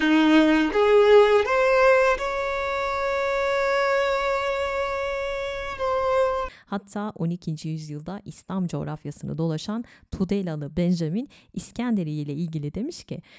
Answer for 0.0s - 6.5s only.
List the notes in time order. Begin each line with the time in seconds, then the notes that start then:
0.00 D#4
0.73 G#4
1.45 C5
2.18 C#5
5.77 C5